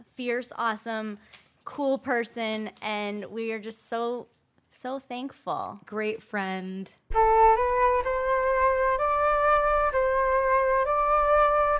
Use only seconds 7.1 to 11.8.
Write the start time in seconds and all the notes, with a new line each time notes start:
7.14 A4
7.56 B4
8.04 C5
8.97 D5
9.92 C5
10.85 D5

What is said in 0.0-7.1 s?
fierce, awesome, cool person, and we are just so so thankful. great friend